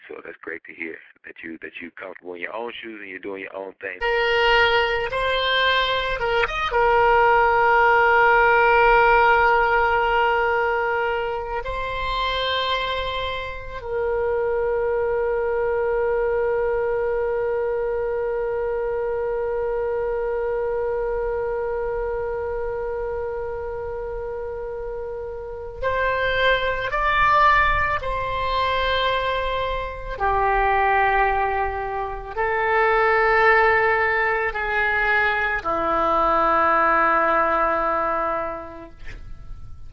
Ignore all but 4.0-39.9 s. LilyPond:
\new Staff \with { instrumentName = "oboe" } { \time 4/4 \tempo 4 = 55 ais'4 c''4 ais'16 dis''16 ais'4.~ | ais'2. c''4~ | c''4 ais'2.~ | ais'1~ |
ais'1 | c''4 d''4 c''2 | g'2 a'2 | gis'4 e'2. | }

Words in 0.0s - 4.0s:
So that's great to hear that you that you comfortable in your own shoes and you're doing your own thing.